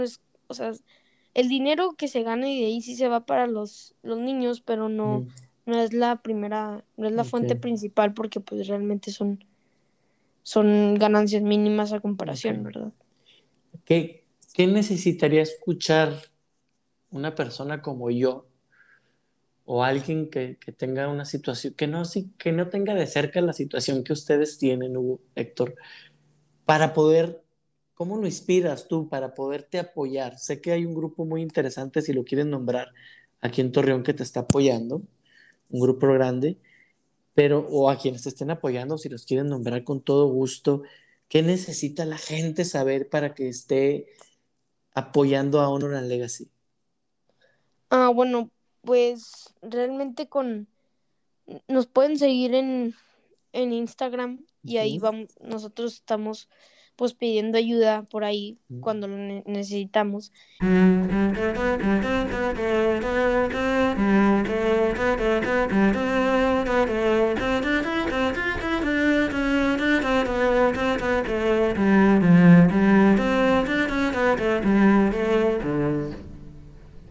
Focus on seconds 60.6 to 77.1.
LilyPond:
\new Staff \with { instrumentName = "cello" } { \time 4/4 \tempo 4 = 124 fis4 g8 a8 b8 g8 c'8 b8 | a4 b4 c'4 g4 | a4 b8 a8 b8 g8 c'4~ | c'8 b8 a4 c'8 d'8 e'8 c'8 |
f'8 e'8 d'4 cis'4 d'8 c'8 | b4 c'8 b8 a4 g4 | f4 g4 c'4 d'8 cis'8 | b8 a8 g4 a4 d4 | }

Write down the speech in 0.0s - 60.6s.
es, o sea, el dinero que se gana y de ahí sí se va para los, los niños, pero no, mm. no es la primera, no es la fuente principal porque pues realmente son, son ganancias mínimas a comparación, ¿verdad? ¿Qué, ¿Qué necesitaría escuchar una persona como yo o alguien que, que, tenga una situación, que no, que no tenga de cerca la situación que ustedes tienen, Hugo, Héctor, para poder, ¿cómo lo inspiras tú para poderte apoyar? Sé que hay un grupo muy interesante, si lo quieren nombrar, aquí en Torreón que te está apoyando, un grupo grande, pero, o a quienes te estén apoyando, si los quieren nombrar con todo gusto, ¿qué necesita la gente saber para que esté apoyando a Honor and Legacy? Ah, bueno, pues realmente con nos pueden seguir en, en Instagram y ahí vamos, nosotros estamos pues pidiendo ayuda por ahí cuando lo necesitamos.